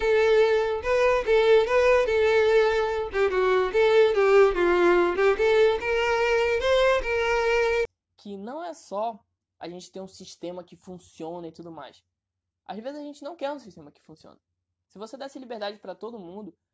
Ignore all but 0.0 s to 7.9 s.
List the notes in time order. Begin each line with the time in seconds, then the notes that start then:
0.00 A4
0.83 B4
1.25 A4
1.66 B4
2.06 A4
3.12 G4
3.30 F#4
3.72 A4
4.14 G4
4.55 F4
5.16 G4
5.37 A4
5.80 A#4
6.60 C5
7.03 A#4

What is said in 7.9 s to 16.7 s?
Que não é só a gente ter um sistema que funciona e tudo mais. Às vezes a gente não quer um sistema que funcione. Se você desse liberdade para todo mundo,